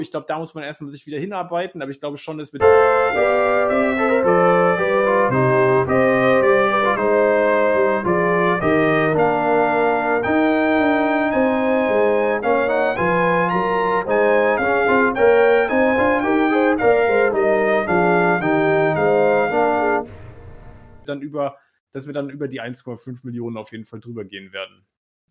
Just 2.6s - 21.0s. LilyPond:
<<
  \new Staff \with { instrumentName = "trumpet" } { \time 4/4 \tempo 4 = 110 f''2 e''4 d''4~ | d''4 c''4 dis''4 d''4 | c''2 d''4 dis''4 | f''2 g''2 |
gis''2 f''8 fis''8 gis''4 | ais''4 gis''4 f''4 g''4 | gis''4 g''4 f''4 dis''4 | f''4 g''4 f''2 | }
  \new Staff \with { instrumentName = "horn" } { \time 4/4 c''4 d''4. c''4. | b'4 g'4 c''4. b'8 | c''2 gis'4 ais'4~ | ais'1 |
c''2 cis''4 b'4 | ais'4 c''4 gis'4 cis''4 | c''4 ais'8 c''8 d''8 c''8 ais'4 | gis'4 g'4 c''4 ais'8 gis'8 | }
  \new Staff \with { instrumentName = "trombone" } { \time 4/4 a'4 g'4. a'16 ais'16 a'4 | g'8 f'8 dis'4 g'4.~ g'16 f'16 | dis'2 f'4 g'4 | d'2 dis'2~ |
dis'2 cis'8 dis'8 f'4~ | f'4 dis'4 cis'8 f'8 ais'4 | dis'8 f'8 g'8 gis'8 ais'4 dis'4 | d'4 dis'2 d'4 | }
  \new Staff \with { instrumentName = "tuba" } { \time 4/4 a4 b4 c'4 f4 | g4 c4 c'4 g4 | gis4. g8 f4 dis4 | ais2 dis'4 d'4 |
c'4 gis4 ais4 f4 | fis4 gis4 cis'8 c'8 ais4 | c'8 d'8 dis'4 ais8 gis8 g4 | f4 dis4 gis4 ais4 | }
>>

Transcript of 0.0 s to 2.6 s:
Ich glaube, da muss man erstmal sich wieder hinarbeiten, aber ich glaube schon, dass wir